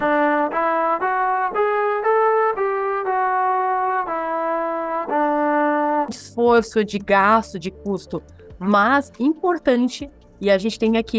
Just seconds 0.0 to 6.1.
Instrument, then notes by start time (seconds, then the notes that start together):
trombone
0.00 D4
0.51 E4
1.00 F#4
1.54 G#4
2.03 A4
2.56 G4
3.05 F#4
4.06 E4
5.09 D4